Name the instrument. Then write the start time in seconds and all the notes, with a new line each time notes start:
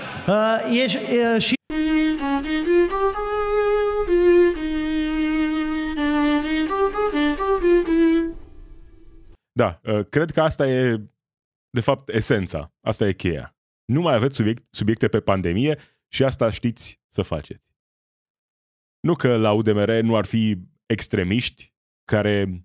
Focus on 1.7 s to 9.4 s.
viola
1.70 D#4
2.19 C#4
2.43 D#4
2.65 F4
2.90 G4
3.13 G#4
4.07 F4
4.55 D#4
5.96 D4
6.43 D#4
6.68 G4
6.93 G#4
7.12 D4
7.38 G4
7.61 F4
7.85 E4